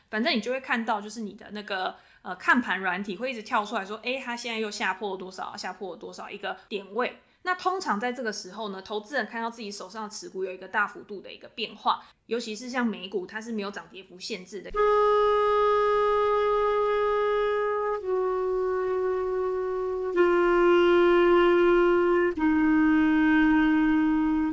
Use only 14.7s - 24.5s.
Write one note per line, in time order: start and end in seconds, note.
14.73 18.00 G#4
18.00 20.14 F#4
20.14 22.32 F4
22.37 24.53 D#4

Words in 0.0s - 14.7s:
反正你就会看到，就是你的那个呃看盘软体会一直跳出来说，诶，它现在又下破了多少，下破了多少一个点位。那通常在这个时候呢，投资人看到自己手上的持股有一个大幅度的一个变化，尤其是像美股，它是没有涨跌幅限制的。